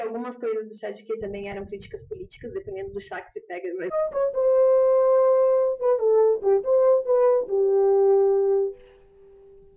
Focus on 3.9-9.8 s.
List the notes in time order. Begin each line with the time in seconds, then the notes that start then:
3.90 D#5
4.12 C#5
4.33 C5
5.80 B4
5.99 A4
6.42 G4
6.64 C5
7.05 B4
7.48 G4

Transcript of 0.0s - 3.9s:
algumas coisas do chá de quê também eram críticas políticas, dependendo do chá que se pega, vai